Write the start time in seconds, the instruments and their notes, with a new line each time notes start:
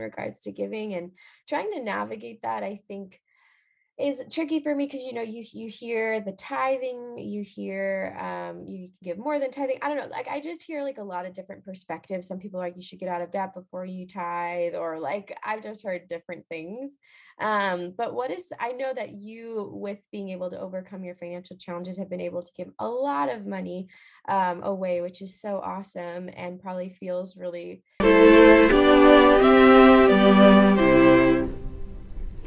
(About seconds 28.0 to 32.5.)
28.00 cello A3, viola E4, violin A4 C5
28.69 cello B3, viola D4, violin G4 D5
29.39 viola C4, cello C4, violin E5
30.07 cello G3, viola B3, violin D5
30.75 cello C3, viola E4, violin C5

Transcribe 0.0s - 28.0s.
regards to giving and trying to navigate that. I think is tricky for me because you know you you hear the tithing you hear um you give more than tithing. I don't know like i just hear like a lot of different perspectives. Some people are like you should get out of debt before you tithe or like i've just heard different things. Um but what is i know that you with being able to overcome your financial challenges have been able to give a lot of money um away which is so awesome and probably feels really